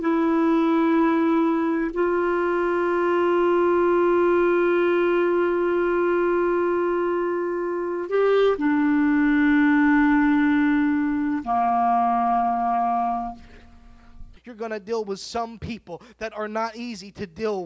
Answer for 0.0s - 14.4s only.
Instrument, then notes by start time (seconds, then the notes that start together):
clarinet
0.00 E4
1.93 F4
8.09 G4
8.57 D4
11.44 A#3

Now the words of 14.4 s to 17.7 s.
you're going to deal with some people that are not easy to deal